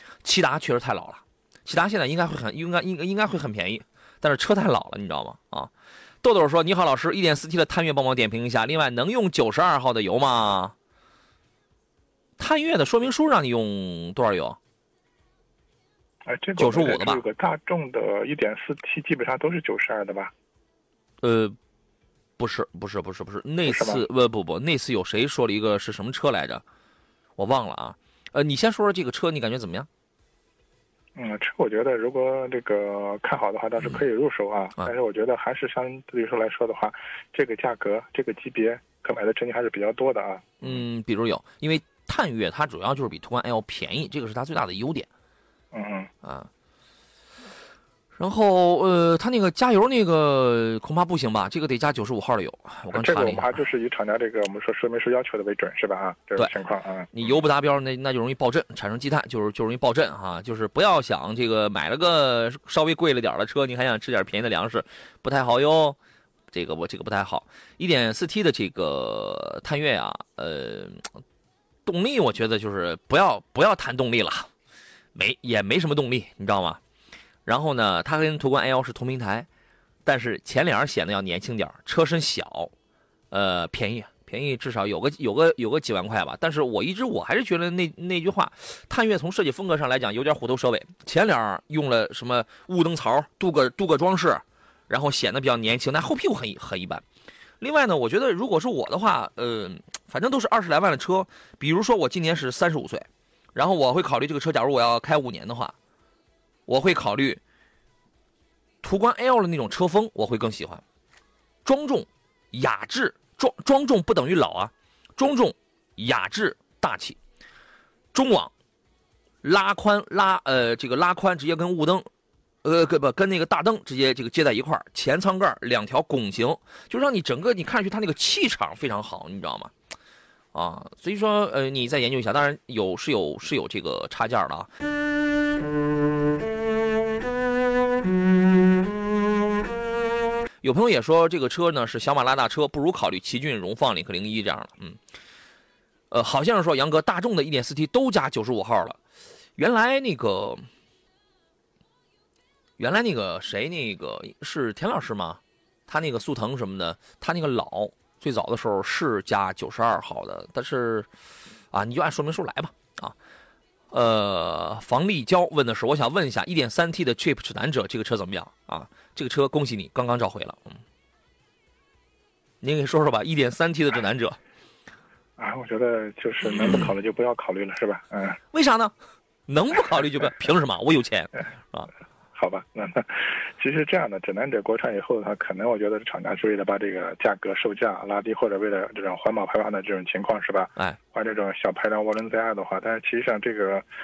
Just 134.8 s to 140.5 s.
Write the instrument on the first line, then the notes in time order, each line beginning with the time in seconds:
cello
134.80 D4
135.60 D3
136.39 A3
137.22 B3
138.02 F#3
138.84 G#3
139.65 A#3